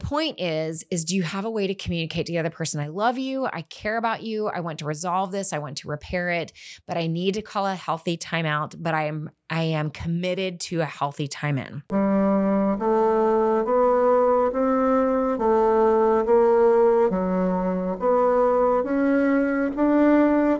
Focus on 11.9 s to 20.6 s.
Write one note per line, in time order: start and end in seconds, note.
11.90 12.77 G3
12.79 13.64 A3
13.64 14.51 B3
14.52 15.38 C4
15.38 16.25 A3
16.25 17.09 A#3
17.09 17.96 F#3
17.99 18.83 B3
18.83 19.70 C#4
19.75 20.59 D4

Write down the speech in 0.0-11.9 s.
point is, is do you have a way to communicate to the other person, I love you, I care about you, I want to resolve this, I want to repair it, but I need to call a healthy timeout, but I am I am committed to a healthy time in.